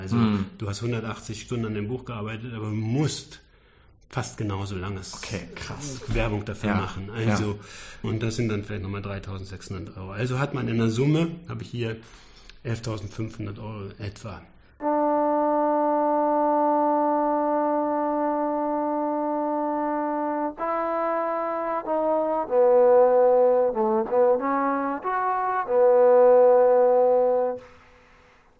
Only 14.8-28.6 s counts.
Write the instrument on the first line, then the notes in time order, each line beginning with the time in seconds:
trombone
14.80 D4
20.58 E4
21.85 D#4
22.47 B3
23.72 A3
24.09 B3
24.38 C#4
25.03 F#4
25.66 B3